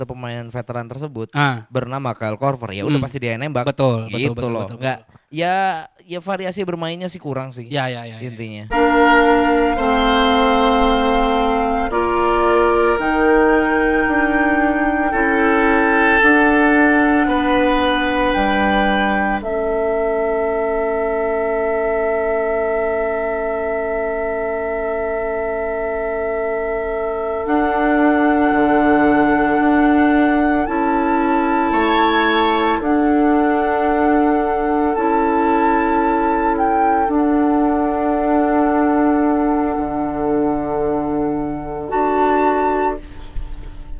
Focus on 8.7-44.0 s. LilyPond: <<
  \new Staff \with { instrumentName = "flute" } { \time 4/4 \tempo 4 = 56 f''2. d''4 | g''2. fis''4~ | fis''4 g''4 e''2~ | e''1~ |
e''4. fis''2~ fis''8~ | fis''8 a''2 fis''4.~ | fis''8 a''4. g''8 fis''4.~ | fis''2. a''4 | }
  \new Staff \with { instrumentName = "oboe" } { \time 4/4 ais'4 c''2 ais'4~ | ais'2 a'2 | b'2 a'2~ | a'1~ |
a'1~ | a'4. cis''4 a'4.~ | a'1~ | a'1 | }
  \new Staff \with { instrumentName = "clarinet" } { \time 4/4 d'4 c'2 f'4 | dis'2 e'4 d'4~ | d'2 cis'2~ | cis'1~ |
cis'4. d'2~ d'8~ | d'8 e'2 d'4.~ | d'8 e'2 d'4.~ | d'2. fis'4 | }
  \new Staff \with { instrumentName = "bassoon" } { \time 4/4 ais4 a2 ais4 | dis4 d'4 cis'4 d'4 | b4 g4 a2~ | a1~ |
a4. d'4 d4 d'8~ | d'8 cis'4 a4 d'4.~ | d'8 cis'2 d'4.~ | d'4 d2 d'4 | }
>>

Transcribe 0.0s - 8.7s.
pemain veteran tersebut Ah. bernama Kyle Korver ya udah Hmm. pasti dia nembak. Betul, betul, gitu betul, loh. betul, Nggak ya ya variasi bermainnya sih kurang sih Ya ya ya. ya. intinya.